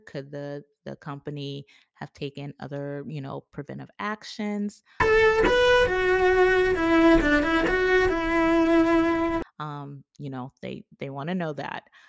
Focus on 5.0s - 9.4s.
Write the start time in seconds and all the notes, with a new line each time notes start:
5.00 A4
5.46 B4
5.86 F#4
6.75 E4
7.21 D4
7.42 E4
7.67 F#4
8.08 E4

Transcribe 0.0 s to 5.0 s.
Could the the company have taken other, you know, preventive actions?